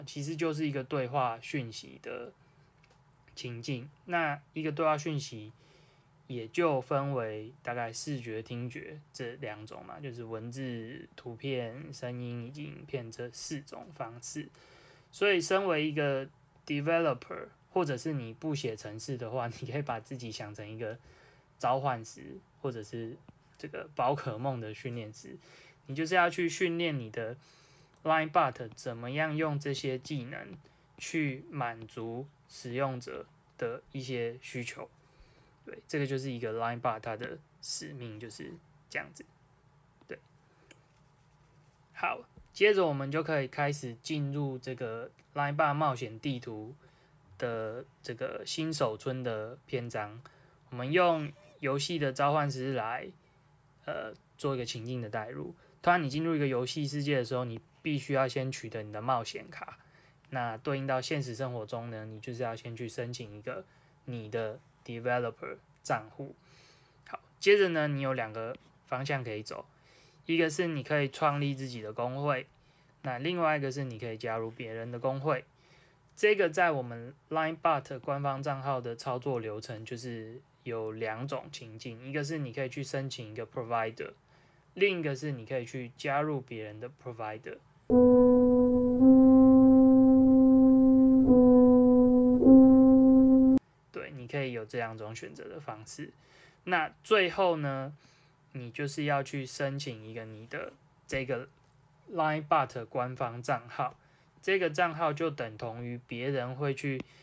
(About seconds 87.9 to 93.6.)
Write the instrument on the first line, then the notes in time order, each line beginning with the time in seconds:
tuba
87.90 B3
88.99 C4
91.27 B3
92.44 C4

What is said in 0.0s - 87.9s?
其实就是一个对话讯息的情境。那一个对话讯息也就分为大概视觉、听觉这两种嘛，就是文字、图片、声音以及影片这四种方式。所以，身为一个 developer，或者是你不写程式的话， 你可以把自己想成一个 召唤师，或者是。这个宝可梦的训练师，你就是要去训练你的 LineBot 怎么样用这些技能 去满足使用者的一些需求。对，这个就是一个 Line Bar，它的使命就是 这样子。对，好，接着我们就可以开始进入这个 Line Bar 冒险地图 的这个新手村的篇章。我们用游戏的召唤师来。呃，做一个情境的代入。当你进入一个游戏世界的时候，你必须要先取得你的冒险卡。那对应到现实生活中呢，你就是要先去申请一个 你的 developer 账户。好，接着呢，你有两个方向可以走，一个是你可以创立自己的工会，那另外一个是你可以加入别人的工会。这个在我们 LineBot 官方账号的操作流程就是。有两种情境，一个是你可以去申请一个 provider，另一个是你可以去加入别人的 provider。